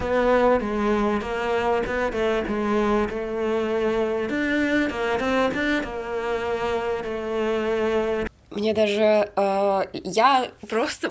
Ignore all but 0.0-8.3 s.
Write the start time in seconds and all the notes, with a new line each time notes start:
0.00 B3
0.60 G#3
1.21 A#3
1.86 B3
2.12 A3
2.47 G#3
3.09 A3
4.29 D4
4.90 A#3
5.19 C4
5.54 D4
5.83 A#3
7.04 A3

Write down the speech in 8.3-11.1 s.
мне даже... Э, я просто...